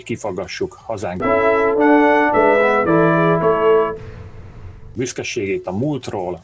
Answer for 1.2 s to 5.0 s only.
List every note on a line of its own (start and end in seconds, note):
1.20 1.75 C#4
1.20 1.77 E4
1.20 2.29 A4
1.20 1.75 E5
1.75 2.30 D4
1.75 2.59 D4
1.75 2.33 F#5
2.31 2.84 G#3
2.31 2.85 B4
2.31 2.86 E5
2.60 2.86 B3
2.84 3.39 E3
2.84 3.95 E4
2.84 3.13 A4
2.84 3.40 D5
3.13 3.39 G#4
3.39 3.95 A3
3.39 3.94 A4
3.39 3.95 C#5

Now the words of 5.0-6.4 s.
büszkeségét a múltról,